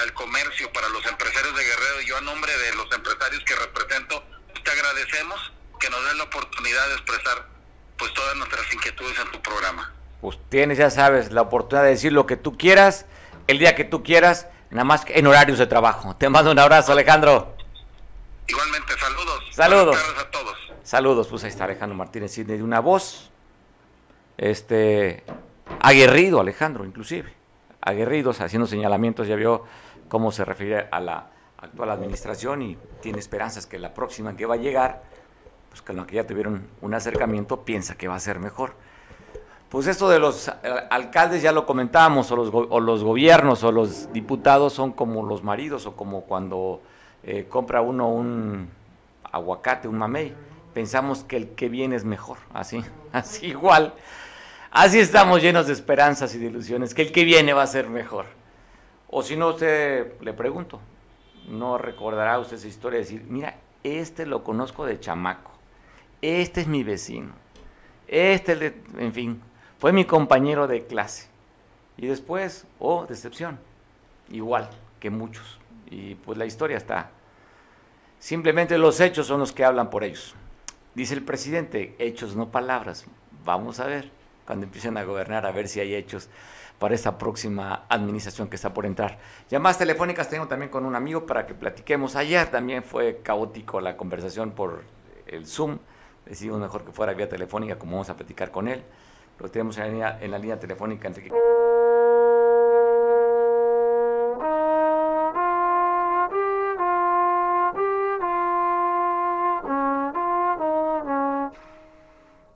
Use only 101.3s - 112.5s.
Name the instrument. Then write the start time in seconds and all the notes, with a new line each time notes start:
trombone
101.30 A#3
104.40 D#4
105.34 F4
106.31 G4
106.78 F4
107.75 G4
108.20 F4
109.66 C#4
110.14 F4
110.57 D#4
111.04 C#4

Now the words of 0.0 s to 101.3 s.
el comercio, para los empresarios de Guerrero. Yo a nombre de los empresarios que represento, te agradecemos que nos den la oportunidad de expresar pues todas nuestras inquietudes en tu programa. Pues tienes, ya sabes, la oportunidad de decir lo que tú quieras, el día que tú quieras, nada más en horarios de trabajo. Te mando un abrazo, Alejandro. Igualmente, saludos. Saludos. a todos. Saludos, pues ahí está Alejandro Martínez de una voz, este, aguerrido Alejandro, inclusive, aguerridos, haciendo señalamientos, ya vio cómo se refiere a la actual administración y tiene esperanzas que la próxima que va a llegar, pues con lo que ya tuvieron un acercamiento, piensa que va a ser mejor. Pues esto de los alcaldes ya lo comentábamos, o los, o los gobiernos o los diputados son como los maridos o como cuando eh, compra uno un aguacate, un mamey, pensamos que el que viene es mejor, así, así igual. Así estamos llenos de esperanzas y de ilusiones, que el que viene va a ser mejor. O si no, usted le pregunto, no recordará usted esa historia de decir, mira, este lo conozco de chamaco, este es mi vecino, este, en fin, fue mi compañero de clase. Y después, oh, decepción, igual que muchos y pues la historia está Simplemente los hechos son los que hablan por ellos. Dice el presidente, hechos no palabras. Vamos a ver cuando empiecen a gobernar, a ver si hay hechos para esta próxima administración que está por entrar. Llamadas telefónicas tengo también con un amigo para que platiquemos. Ayer también fue caótico la conversación por el Zoom. Decidimos mejor que fuera vía telefónica, como vamos a platicar con él. Lo tenemos en la en la línea telefónica Enrique